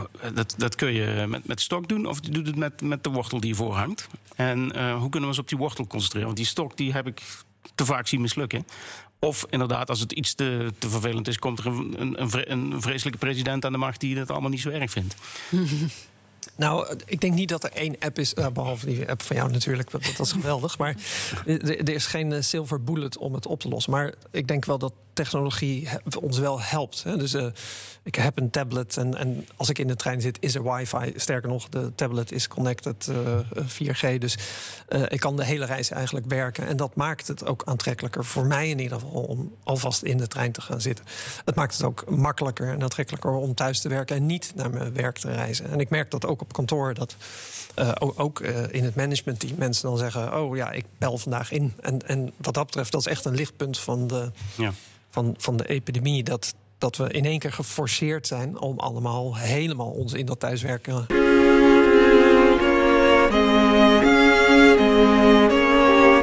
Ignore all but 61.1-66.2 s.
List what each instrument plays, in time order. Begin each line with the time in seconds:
61.10 viola C#4, cello C#4, violin F4 G#4
61.84 cello C4
62.60 cello A#3, violin C#5
63.29 cello G#3, viola C4, violin G#4 D#5
64.00 viola C#4, cello C#4, violin F5
64.76 cello G#3, viola C4, violin D#5
65.49 cello A#3, viola C#4, violin C#5
65.86 violin G4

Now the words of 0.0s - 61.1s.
dat, dat kun je met, met stok doen. Of je doet het met, met de wortel die ervoor hangt. En uh, hoe kunnen we ons op die wortel concentreren? Want die stok die heb ik te vaak zien mislukken. Of inderdaad, als het iets te, te vervelend is, komt er een, een, een vreselijke president aan de macht die het allemaal niet zo erg vindt. Nou, ik denk niet dat er één app is, behalve die app van jou natuurlijk, dat, is geweldig. Maar er, is geen silver bullet om het op te lossen. Maar ik denk wel dat technologie ons wel helpt. Dus uh, ik heb een tablet en, en als ik in de trein zit, is er wifi. Sterker nog, de tablet is connected uh, 4G. Dus ik kan de hele reis eigenlijk werken. En dat maakt het ook aantrekkelijker voor mij in ieder geval om alvast in de trein te gaan zitten. Het maakt het ook makkelijker en aantrekkelijker om thuis te werken en niet naar mijn werk te reizen. En ik merk dat ook op kantoor, dat uh, ook in het managementteam mensen dan zeggen: Oh ja, ik bel vandaag in. En, en wat dat betreft, dat is echt een lichtpunt van de, ja. van, van de epidemie. Dat, dat we in één keer geforceerd zijn om allemaal helemaal ons in dat thuiswerken